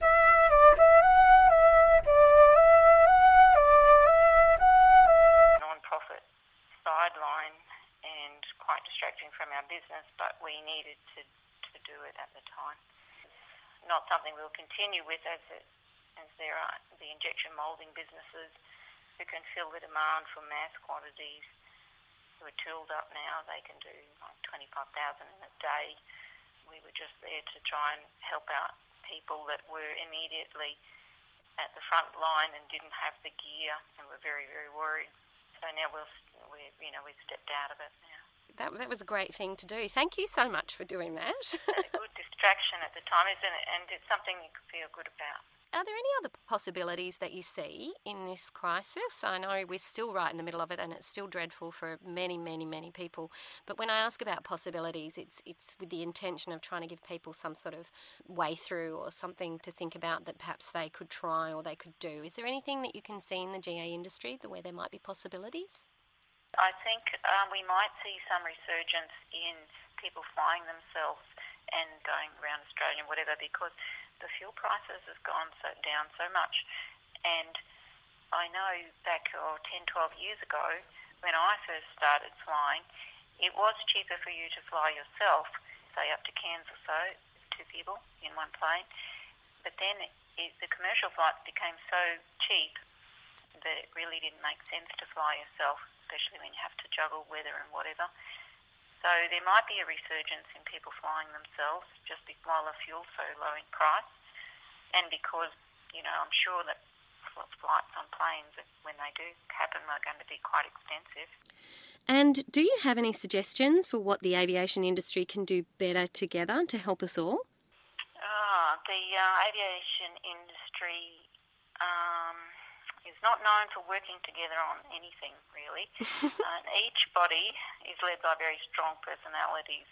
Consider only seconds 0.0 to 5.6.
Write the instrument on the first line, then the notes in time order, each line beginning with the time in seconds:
flute
0.01 E5
0.49 D5
0.77 E5
1.01 F#5
1.49 E5
2.06 D5
2.55 E5
3.06 F#5
3.55 D5
4.06 E5
4.58 F#5
5.07 E5